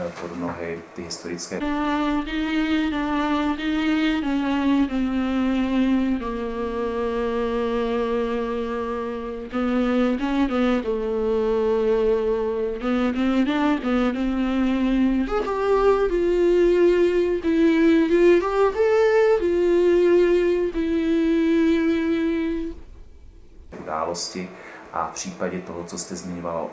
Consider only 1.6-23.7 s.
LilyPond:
\new Staff \with { instrumentName = "viola" } { \time 4/4 \tempo 4 = 91 d'4 dis'4 d'4 dis'4 | cis'4 c'2 ais4~ | ais1 | b4 cis'8 b8 a2~ |
a4 b8 c'8 d'8 b8 c'4~ | c'8. gis'16 g'4 f'2 | e'4 f'8 g'8 a'4 f'4~ | f'4 e'2. | }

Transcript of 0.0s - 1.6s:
pod nohy ty historické